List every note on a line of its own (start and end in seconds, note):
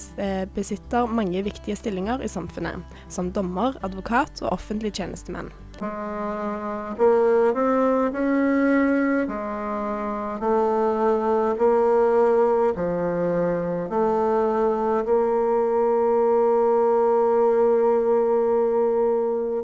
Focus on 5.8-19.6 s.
5.80 6.95 G#3
6.97 7.54 A#3
7.54 8.11 C4
8.12 9.27 C#4
9.28 10.39 G#3
10.39 11.55 A3
11.58 12.73 A#3
12.75 13.89 F3
13.89 15.04 A3
15.05 19.63 A#3